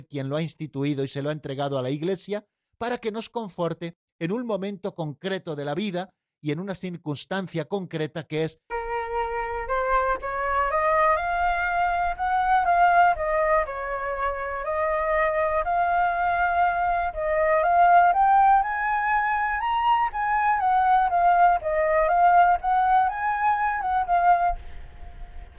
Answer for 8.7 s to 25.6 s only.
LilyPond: \new Staff \with { instrumentName = "flute" } { \time 4/4 \tempo 4 = 121 ais'2 c''4 cis''4 | dis''4 f''2 fis''4 | f''4 dis''4 cis''2 | dis''2 f''2~ |
f''4 dis''4 f''4 g''4 | gis''2 ais''4 gis''4 | fis''4 f''4 dis''4 f''4 | fis''4 gis''4. fis''8 f''4 | }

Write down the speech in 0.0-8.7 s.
quien lo ha instituido y se lo ha entregado a la Iglesia, para que nos conforte en un momento concreto de la vida y en una circunstancia concreta que es